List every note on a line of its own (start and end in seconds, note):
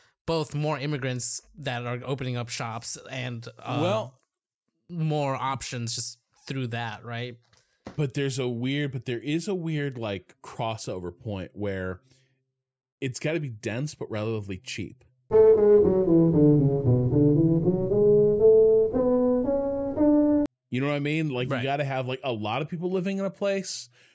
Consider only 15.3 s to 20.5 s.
15.31 15.55 A3
15.55 15.81 G#3
15.83 16.06 F#3
16.06 16.32 E3
16.33 16.58 D3
16.58 16.84 C#3
16.85 17.11 B2
17.11 17.35 D3
17.35 17.61 E3
17.64 17.90 F#3
17.90 18.39 G#3
18.39 18.90 A3
18.93 19.44 B3
19.44 19.96 C#4
19.96 20.46 D4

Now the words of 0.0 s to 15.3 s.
both more immigrants that are opening up shops and uh, well, more options just through that, right? but there's a weird but there is a weird like crossover point where it's got to be dense but relatively cheap